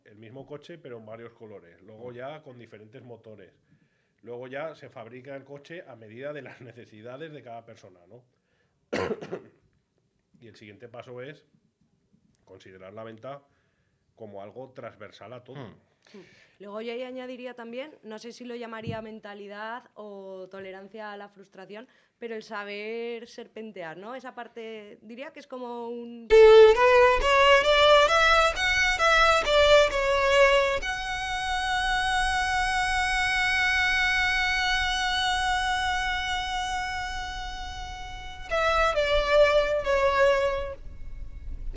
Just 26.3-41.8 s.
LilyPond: \new Staff \with { instrumentName = "violin" } { \time 4/4 \tempo 4 = 133 a'4 b'4 cis''4 d''4 | e''4 fis''4 e''4 d''4 | cis''2 fis''2~ | fis''1~ |
fis''1~ | fis''1~ | fis''2. e''4 | d''2 cis''2 | }